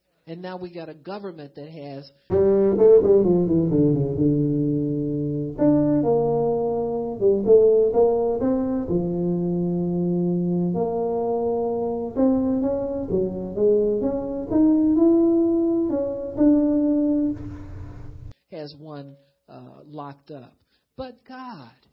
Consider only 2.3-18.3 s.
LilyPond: \new Staff \with { instrumentName = "tuba" } { \time 4/4 \tempo 4 = 128 g4 a8 g8 f8 e8 d8 cis8 | d2. d'4 | ais2~ ais8 g8 a4 | ais4 c'4 f2~ |
f2 ais2~ | ais4 c'4 cis'4 fis4 | gis4 cis'4 dis'4 e'4~ | e'4 cis'4 d'2 | }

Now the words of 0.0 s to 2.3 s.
And now we got a government that has